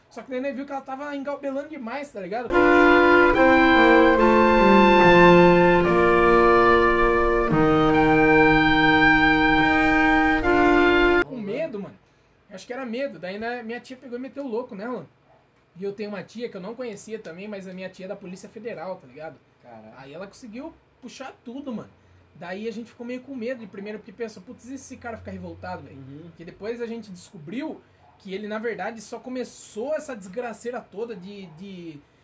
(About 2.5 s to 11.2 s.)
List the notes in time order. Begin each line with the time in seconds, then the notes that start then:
2.50 D4 F4 B4 F5
3.33 C4 E4 C5 G5
3.74 A#3
4.16 A3 F4 A5
4.58 G3
5.02 F3
5.83 A#3 A#4 D5
7.49 D#3 D#4 D#5
7.93 G5
9.60 D#4
10.42 D4 F4 F5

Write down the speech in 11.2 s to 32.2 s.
Com Rolando. medo, mano. Acho que era medo. Daí né, minha tia pegou e meteu o louco nela. E eu tenho uma tia que eu não conhecia também, mas a minha tia é da Polícia Federal, tá ligado? Caralho. Aí ela conseguiu puxar tudo, mano. Daí a gente ficou meio com medo de primeiro, porque pensou, putz, e se esse cara ficar revoltado, velho? Uhum. Porque depois a gente descobriu que ele, na verdade, só começou essa desgraceira toda de, de,